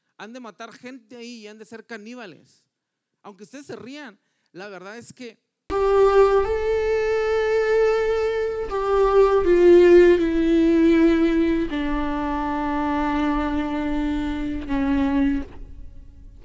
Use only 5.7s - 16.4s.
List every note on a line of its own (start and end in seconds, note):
5.70 6.44 G4
6.44 8.69 A4
8.69 9.44 G4
9.44 10.19 F4
10.19 11.69 E4
11.70 14.67 D4
14.67 15.42 C#4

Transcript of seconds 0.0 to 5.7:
Han de matar gente ahí y han de ser caníbales. Aunque ustedes se rían, la verdad es que